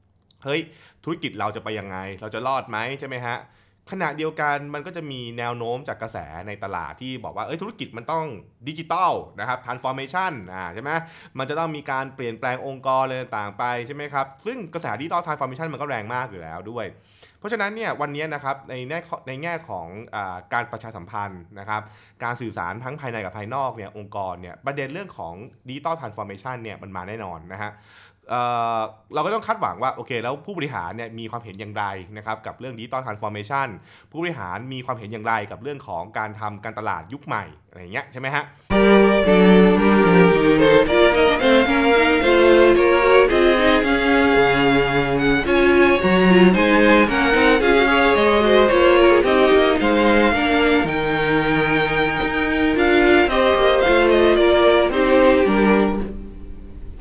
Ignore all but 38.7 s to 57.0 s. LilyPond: <<
  \new Staff \with { instrumentName = "violin" } { \time 4/4 \tempo 4 = 111 d''2 ais'4. c''8 | d''8 dis''8 f''2~ f''8 cis''8~ | cis''8 dis''4 f''2~ f''8 | fis''8 gis''4 ais''4 gis''4 fis''8~ |
fis''8 f''4 dis''4 cis''4 dis''8~ | dis''8 f''2 g''4.~ | g''2 f''4 dis''4 | f''8 dis''8 d''4 c''4 ais'4 | }
  \new Staff \with { instrumentName = "violin" } { \time 4/4 ais'4 a'4 g'4. a'8 | ais'4 c''8 ais'4 c''4 ais'8~ | ais'8 gis'2.~ gis'8~ | gis'8 cis''2 c''4 ais'8~ |
ais'8 gis'8 cis''4 c''4 ais'16 gis'16 g'8~ | g'8 c''4 ais'2~ ais'8~ | ais'2. c''4~ | c''4 ais'4 g'2 | }
  \new Staff \with { instrumentName = "viola" } { \time 4/4 g'4 d'2 dis'4 | f'8 dis'16 d'16 c'8 cis'8 dis'8 f'4. | fis'8 f'8 dis'8 cis'2~ cis'8~ | cis'8 f'4 fis'8 f'8 dis'4 cis'8 |
dis'8 f'16 fis'16 gis'4 fis'8 f'4 dis'8~ | dis'4. d'4 dis'4.~ | dis'2 f'4 g'4 | f'2 dis'4 d'4 | }
  \new Staff \with { instrumentName = "cello" } { \time 4/4 g4 fis4 g8 f8 dis4 | ais4 a8 ais4 a4 ais8~ | ais8 c'4 cis'4 cis4.~ | cis8 cis'4 fis4 gis4 ais8 |
c'8 cis'4 gis4 ais4 c'8 | ais8 gis4 ais4 dis4.~ | dis4 dis'4 d'4 c'8 ais8 | a4 ais4 c'4 g4 | }
>>